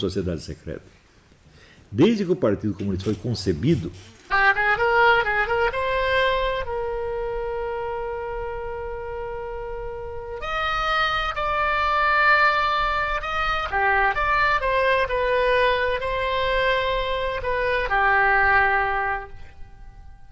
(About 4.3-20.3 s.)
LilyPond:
\new Staff \with { instrumentName = "oboe" } { \time 4/4 \tempo 4 = 128 g'8 gis'8 ais'4 gis'8 ais'8 c''4~ | c''4 ais'2.~ | ais'1~ | ais'4 dis''2 d''4~ |
d''2. dis''4 | g'4 d''4 c''4 b'4~ | b'4 c''2. | b'4 g'2. | }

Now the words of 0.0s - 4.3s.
sociedade secreta. Desde que o Partido Comunista foi concebido,